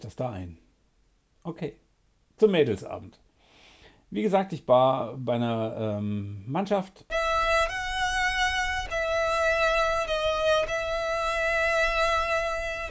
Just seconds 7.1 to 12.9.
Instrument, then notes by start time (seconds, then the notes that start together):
violin
7.10 E5
7.69 F#5
8.90 E5
10.06 D#5
10.68 E5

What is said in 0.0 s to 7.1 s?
das da ein. Okay, zum Mädelsabend. Wie gesagt, ich war bei einer ähm, Mannschaft